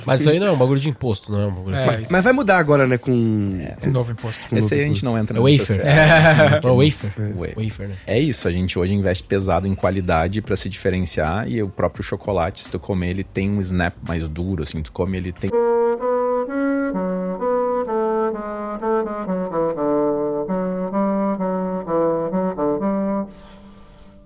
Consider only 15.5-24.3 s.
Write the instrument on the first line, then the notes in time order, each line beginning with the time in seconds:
bassoon
15.50 A#3
15.99 B3
16.47 C#4
16.93 F#3
17.38 B3
17.86 A3
18.32 G#3
18.80 A3
19.03 G#3
19.26 F#3
19.50 E3
19.74 D3
20.47 F#3
20.91 G3
21.37 F#3
21.85 E3
22.31 F#3
22.55 D3
22.79 G3